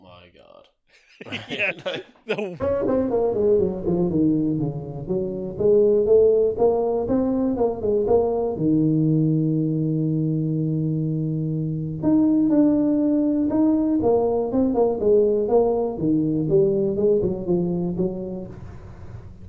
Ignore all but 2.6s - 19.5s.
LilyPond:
\new Staff \with { instrumentName = "tuba" } { \time 4/4 \tempo 4 = 121 cis'8 c'8 ais8 gis8 fis8 f8 dis4 | cis4 fis4 gis4 a4 | ais4 c'4 ais8 gis8 ais4 | dis1~ |
dis2. dis'4 | d'2 dis'4 ais4 | c'8 ais8 gis4 ais4 dis4 | g4 gis8 fis8 f4 fis4 | }